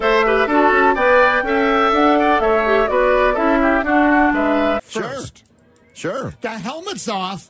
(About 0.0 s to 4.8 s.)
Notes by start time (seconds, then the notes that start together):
0.00 A3 A4 C5 E5
0.25 G4 B4
0.46 D4 F#4 A4 A5
0.71 C#4
0.94 B3 B4 D5 G5
1.42 C#4 A4 E5
1.92 D4 F#5
2.19 D5
2.39 A3 C#5 E5
2.65 G4
2.86 B3 F#4 B4 D5
3.34 C#4 E4 A4 E5
3.62 G4
3.82 D4 F#4 F#5
4.32 G#3 B4 E5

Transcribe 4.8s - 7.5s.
first. Sure. The helmet's off.